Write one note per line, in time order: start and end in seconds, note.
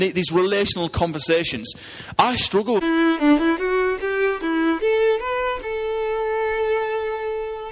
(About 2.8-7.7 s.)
2.80 3.19 E4
3.19 3.38 D4
3.38 3.58 E4
3.58 3.98 F#4
4.00 4.40 G4
4.41 4.81 E4
4.81 5.19 A4
5.19 5.59 B4
5.62 7.71 A4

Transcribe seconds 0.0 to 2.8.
these relational conversations? I struggle